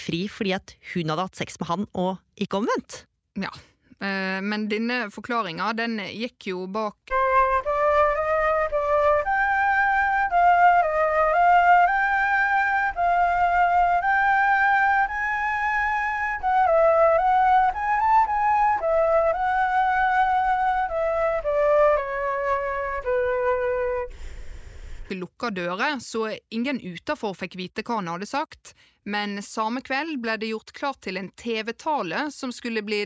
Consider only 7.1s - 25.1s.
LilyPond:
\new Staff \with { instrumentName = "flute" } { \time 4/4 \tempo 4 = 113 c''4 d''4 dis''4 d''4 | g''2 f''4 dis''4 | f''4 g''2 f''4~ | f''4 g''2 gis''4~ |
gis''4. fis''8 e''4 fis''4 | gis''8 a''8 gis''4 e''4 fis''4~ | fis''2 e''4 d''4 | cis''2 b'2 | }